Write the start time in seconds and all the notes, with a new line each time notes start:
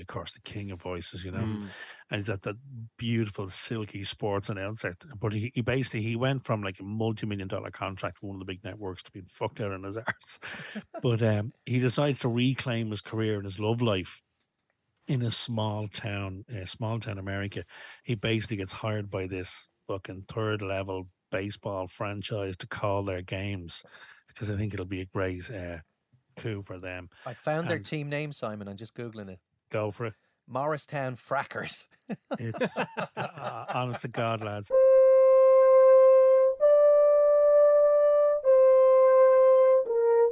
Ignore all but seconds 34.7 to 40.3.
34.70 C5
36.60 D5
38.44 C5
39.86 A#4